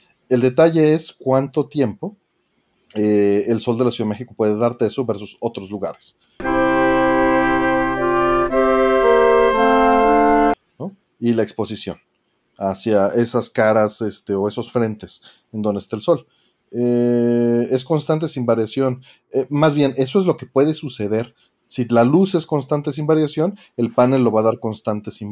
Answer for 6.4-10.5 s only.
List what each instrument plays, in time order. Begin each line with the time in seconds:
6.40 bassoon C3, clarinet E4, oboe G4, flute C5
7.96 clarinet F4, flute D5
8.48 bassoon C4, clarinet G4, oboe C5, flute E5
9.01 bassoon A#3
9.51 bassoon A3, clarinet C4, flute F5
10.02 clarinet D4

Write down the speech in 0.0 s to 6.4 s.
El detalle es cuánto tiempo eh, el sol de la Ciudad de México puede darte eso versus otros lugares,